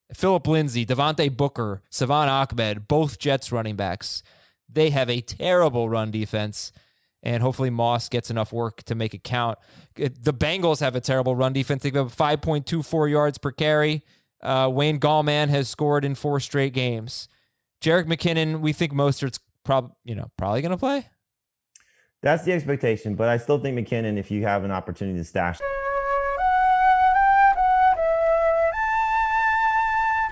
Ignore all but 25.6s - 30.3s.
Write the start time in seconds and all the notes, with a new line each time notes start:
25.60 C#5
26.37 F#5
27.14 G5
27.54 F#5
27.95 E5
28.71 A5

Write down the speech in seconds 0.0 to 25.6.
Phillip Lindsay, Devontae Booker, Salvon Ahmed, both Jets running backs. They have a terrible run defense, and hopefully Moss gets enough work to make it count. The Bengals have a terrible run defense. They have 5.24 yards per carry. Uh, Wayne Gallman has scored in four straight games. Jerick McKinnon, we think Mostert's prob- you know, probably going to play. That's the expectation, but I still think McKinnon, if you have an opportunity to stash